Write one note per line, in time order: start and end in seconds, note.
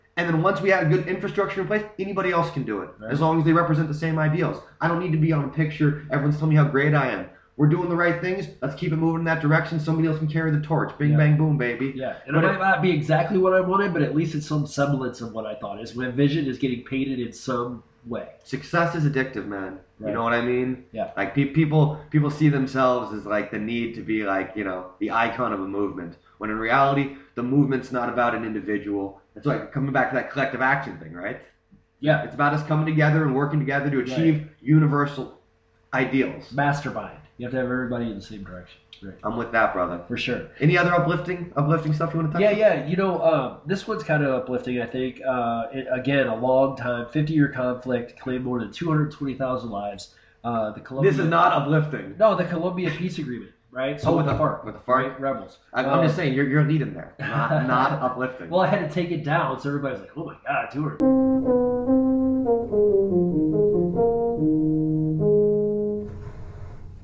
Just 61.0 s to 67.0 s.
61.00 61.42 C4
61.44 61.86 B3
61.86 62.45 C4
62.45 62.66 A#3
62.71 62.90 G#3
62.90 63.10 G3
63.10 63.31 F3
63.31 63.52 D#3
63.52 63.73 G#3
63.73 63.94 F3
63.95 64.37 A#3
64.37 65.19 D#3
65.19 66.02 G#3